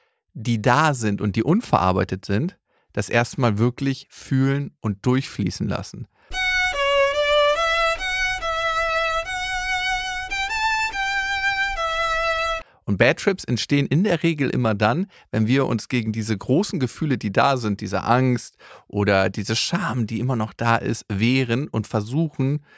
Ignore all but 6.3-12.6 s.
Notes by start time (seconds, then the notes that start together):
6.33 F#5
6.73 C#5
7.13 D5
7.55 E5
7.98 F#5
8.41 E5
9.24 F#5
10.30 G5
10.49 A5
10.92 G5
11.76 E5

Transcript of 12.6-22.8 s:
Und Bad Trips entstehen in der Regel immer dann, wenn wir uns gegen diese großen Gefühle, die da sind, diese Angst oder diese Scham, die immer noch da ist, wehren und versuchen,